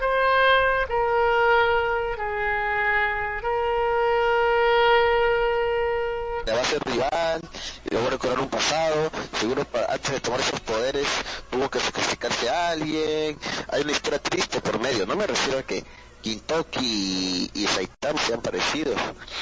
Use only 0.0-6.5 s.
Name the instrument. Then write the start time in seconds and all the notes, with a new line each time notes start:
oboe
0.00 C5
0.88 A#4
2.17 G#4
3.42 A#4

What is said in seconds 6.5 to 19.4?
le va a ser rival, y luego recordar un pasado, seguro pa- antes de tomar esos poderes tuvo que sacrificarse a alguien. Hay una historia triste por medio. No me refiero a que Gintoki y, y Saitama sean parecidos,